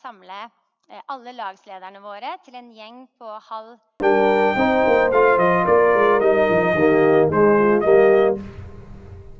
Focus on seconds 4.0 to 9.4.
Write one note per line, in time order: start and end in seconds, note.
4.00 4.55 G3
4.00 4.55 D4
4.00 4.55 A#4
4.00 5.11 G5
4.55 4.83 C4
4.55 5.12 D#4
4.55 5.63 C5
4.86 5.11 A#3
5.11 5.37 A3
5.11 6.21 F4
5.11 5.38 F5
5.37 5.64 F3
5.37 5.65 D#5
5.63 5.94 A#3
5.63 6.72 A#4
5.63 6.20 D5
5.94 6.20 G#3
6.20 6.47 G3
6.20 6.75 D#4
6.20 7.29 D#5
6.49 6.73 F3
6.73 7.28 D#3
6.73 7.31 A#3
6.73 7.29 G4
7.29 7.83 G#3
7.29 7.82 G#3
7.29 7.56 D#4
7.29 7.80 C5
7.58 7.85 F4
7.80 8.38 G3
7.80 8.36 A#3
7.80 8.40 G4
7.80 8.34 D#5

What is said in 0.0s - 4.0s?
samle eh, alle lagslederne våre til en gjeng på halv